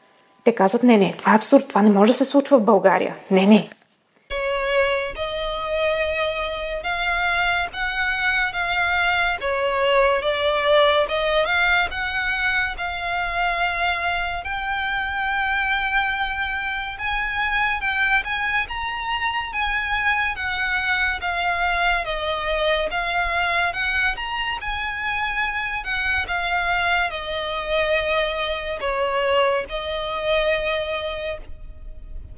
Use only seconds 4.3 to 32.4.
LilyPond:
\new Staff \with { instrumentName = "violin" } { \time 4/4 \tempo 4 = 71 cis''4 dis''2 f''4 | fis''4 f''4 cis''4 d''4 | dis''8 f''8 fis''4 f''2 | g''2. gis''4 |
g''8 gis''8 ais''4 gis''4 fis''4 | f''4 dis''4 f''4 fis''8 ais''8 | gis''4. fis''8 f''4 dis''4~ | dis''4 cis''4 dis''2 | }